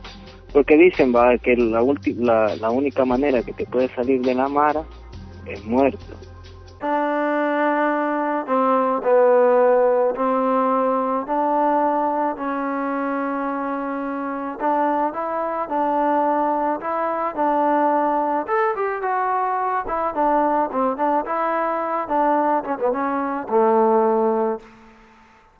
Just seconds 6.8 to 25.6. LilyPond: \new Staff \with { instrumentName = "trombone" } { \time 4/4 \tempo 4 = 108 d'2. c'4 | b2 c'2 | d'2 cis'2~ | cis'2 d'4 e'4 |
d'2 e'4 d'4~ | d'4 a'8 g'8 fis'4. e'8 | d'4 c'8 d'8 e'4. d'8~ | d'8 cis'16 b16 cis'4 a2 | }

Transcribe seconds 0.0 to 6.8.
Porque dicen va que la, ulti- la la única manera que te puedes salir de la mara es muerto.